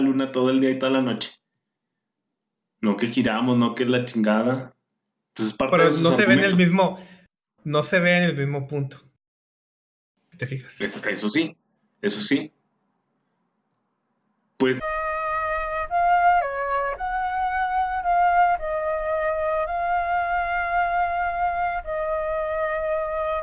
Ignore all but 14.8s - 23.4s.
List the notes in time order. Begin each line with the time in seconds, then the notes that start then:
14.80 D#5
15.89 F5
16.41 C#5
16.97 F#5
18.03 F5
18.58 D#5
19.66 F5
21.84 D#5